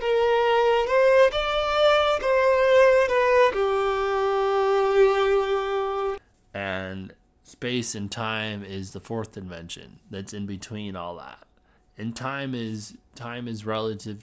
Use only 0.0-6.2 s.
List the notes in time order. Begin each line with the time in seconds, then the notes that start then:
0.00 A#4
0.86 C5
1.31 D5
2.21 C5
3.08 B4
3.53 G4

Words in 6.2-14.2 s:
and space and time is the fourth dimension that's in between all that. And time is time is relative